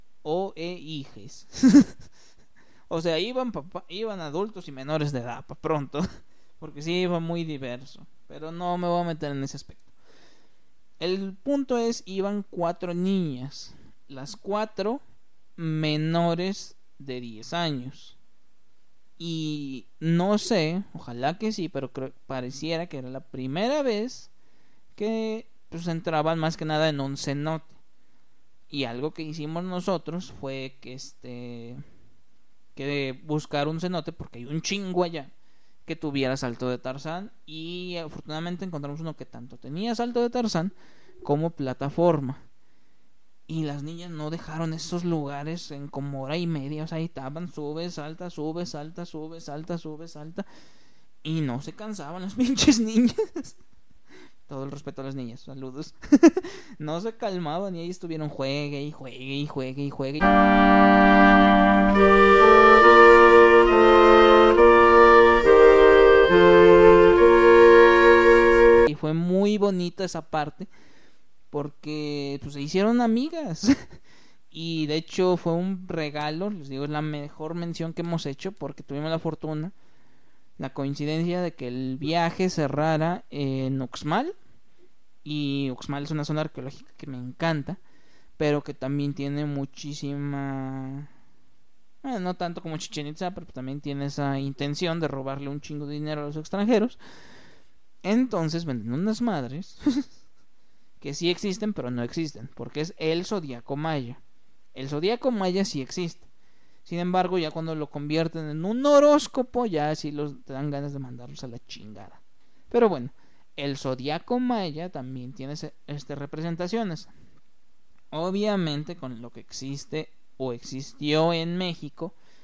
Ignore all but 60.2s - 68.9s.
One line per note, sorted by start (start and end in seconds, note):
60.20 62.36 G3
60.20 61.95 A#3
60.20 61.95 D4
60.20 61.92 G4
61.94 62.79 G4
61.94 63.69 A#4
61.94 63.65 D5
62.39 62.81 A3
62.79 63.68 A#3
62.79 65.40 F4
63.65 64.55 A3
63.65 64.56 C5
63.65 64.52 D#5
64.55 65.42 A#3
64.55 66.29 A#4
64.55 65.43 D5
65.42 66.29 D#3
65.42 66.28 G4
65.42 67.15 C5
66.28 67.15 F3
66.28 68.87 F4
66.28 67.16 A4
67.15 68.87 A#3
67.15 68.87 A#4
67.15 68.87 C#5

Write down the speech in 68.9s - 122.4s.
Y fue muy bonita esa parte. Porque pues se hicieron amigas. y de hecho fue un regalo, les digo, es la mejor mención que hemos hecho porque tuvimos la fortuna la coincidencia de que el viaje cerrara en Uxmal y Uxmal es una zona arqueológica que me encanta pero que también tiene muchísima bueno, no tanto como Chichen Itza pero también tiene esa intención de robarle un chingo de dinero a los extranjeros. Entonces venden unas madres que sí existen pero no existen porque es el zodiaco maya. El zodiaco maya sí existe sin embargo, ya cuando lo convierten en un horóscopo, ya sí los te dan ganas de mandarlos a la chingada. Pero bueno, el zodiaco maya también tiene este representaciones. Obviamente con lo que existe o existió en México